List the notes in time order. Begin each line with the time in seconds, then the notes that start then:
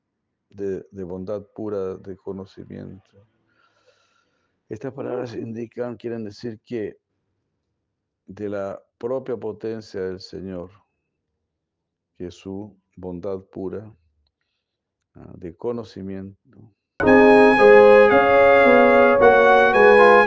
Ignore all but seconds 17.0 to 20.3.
17.00 C4 D#4 G#4 G#5
17.57 G#3 G#4 C5
18.09 C#4 C#5 F5
18.64 B3
19.19 A#3 F#4 F#5
19.72 G#3 B4 G#5
19.98 F4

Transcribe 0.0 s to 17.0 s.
de, bondad pura de conocimiento. Estas palabras indican, quieren decir que de la propia potencia del Señor, que su bondad pura ah, de conocimiento,